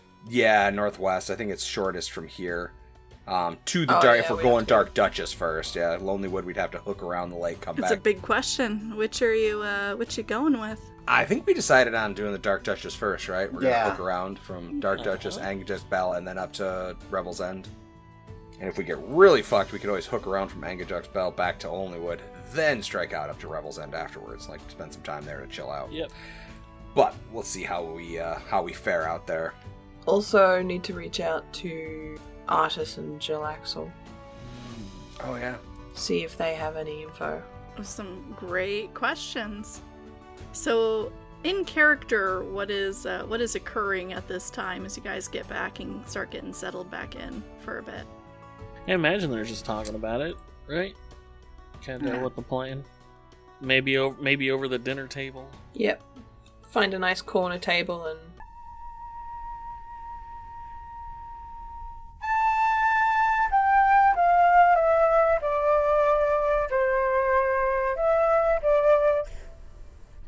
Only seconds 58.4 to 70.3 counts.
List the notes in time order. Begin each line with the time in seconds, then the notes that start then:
58.40 A#5
62.21 A5
63.50 G5
64.15 F5
64.75 E5
65.41 D5
66.70 C5
67.96 E5
68.62 D5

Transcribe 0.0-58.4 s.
Yeah, northwest. I think it's shortest from here. Um, to the Oh, dark. yeah, if we're we going Dark Duchess first, yeah, Lonelywood, we'd have to hook around the lake, come It's back. It's a big question. Which are you uh which you going with? I think we decided on doing the Dark Duchess first, right? We're Yeah. gonna hook around from Dark Duchess, Uh-huh. Angus Bell, and then up to Revel's End. And if we get really fucked, we could always hook around from Angajuk's Bell back to Onlywood, then strike out up to Revel's End afterwards. Like spend some time there to chill out. Yep. But we'll see how we uh, how we fare out there. Also, need to reach out to Artis and Jill Axel. Oh yeah. See if they have any info. Some great questions. So, in character, what is uh, what is occurring at this time as you guys get back and start getting settled back in for a bit? I imagine they're just talking about it, right? Can't tell Yeah. what the plan. Maybe over maybe over the dinner table. Yep. Find a nice corner table and